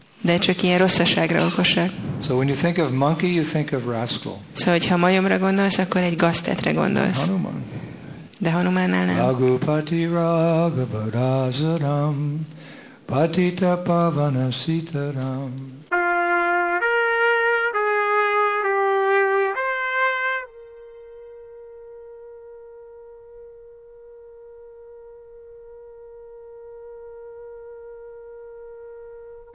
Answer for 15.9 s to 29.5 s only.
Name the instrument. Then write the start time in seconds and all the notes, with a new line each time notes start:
trumpet
15.91 F4
16.80 A#4
17.73 G#4
18.63 G4
19.55 C5
20.45 A#4